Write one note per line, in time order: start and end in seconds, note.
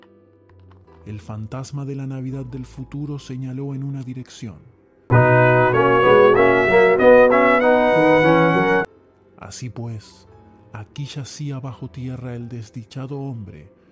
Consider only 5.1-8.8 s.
5.10 5.72 B2
5.10 5.73 D#4
5.10 7.61 F#4
5.10 5.73 B4
5.73 6.04 A#3
5.73 6.01 C#4
5.73 6.35 C#5
6.01 6.35 G#3
6.01 6.32 B3
6.35 6.66 A#3
6.35 6.67 C#4
6.35 6.97 E5
6.66 6.98 F#3
6.66 6.98 A#3
6.98 7.29 B3
6.98 7.93 B3
6.98 7.29 D#5
7.30 7.61 C#4
7.30 7.60 E5
7.60 8.22 D#4
7.60 8.54 B4
7.60 8.85 F#5
7.93 8.22 D#3
8.22 8.53 E3
8.22 8.85 C#4
8.53 8.84 F#3
8.53 8.85 A#4